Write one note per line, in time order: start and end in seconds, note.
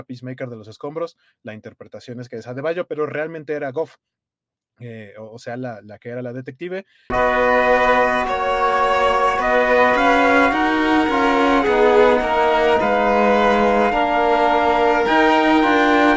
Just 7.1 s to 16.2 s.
7.10 8.26 B3
7.10 11.06 F#4
7.10 8.26 B4
7.10 8.24 D#5
8.26 9.38 A#3
8.26 9.38 C#5
8.26 9.41 C#5
9.38 9.94 B3
9.38 10.51 B4
9.38 9.97 D#5
9.95 10.51 C#4
9.95 10.53 F5
10.51 11.08 D#4
10.51 11.61 A#4
10.51 12.80 F#5
11.08 11.65 C#4
11.08 11.66 F4
11.61 12.20 B3
11.61 13.91 D#4
11.61 12.18 G#4
12.20 12.77 A#3
12.20 12.79 A#4
12.79 13.92 G#3
12.79 13.91 B4
12.79 15.06 F5
13.91 15.05 A#3
13.91 15.04 D4
13.91 16.16 A#4
15.06 15.62 D#4
15.06 15.64 D#4
15.06 16.16 G5
15.62 16.16 D4
15.62 16.16 F4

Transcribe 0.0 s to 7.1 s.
a Peacemaker de los escombros. La interpretación es que es Adebayo, pero realmente era Goff. Eh, o, sea, la, la, que era la detective,